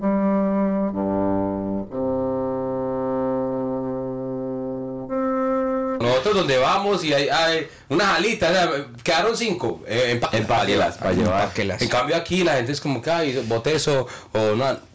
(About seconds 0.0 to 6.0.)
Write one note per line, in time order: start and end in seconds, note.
0.00 0.92 G3
0.92 1.84 G2
1.90 5.08 C3
5.08 6.00 C4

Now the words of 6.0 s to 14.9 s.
Nosotros donde vamos y hay, hay unas alitas, o sea, quedaron cinco. Eh, Empáquelas, para llevar. Empáquelas. En cambio aquí la gente es como que, ay, bote eso o no.